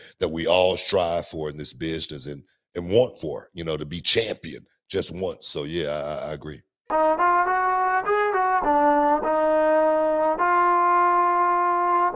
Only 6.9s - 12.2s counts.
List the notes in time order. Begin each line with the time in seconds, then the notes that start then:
6.90 D#4
7.18 F4
7.46 F#4
8.05 G#4
8.33 F#4
8.64 D4
9.23 D#4
10.38 F4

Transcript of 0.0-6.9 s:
that we all strive for in this business and and want for. You know, to be champion just once. So yeah, I, I agree.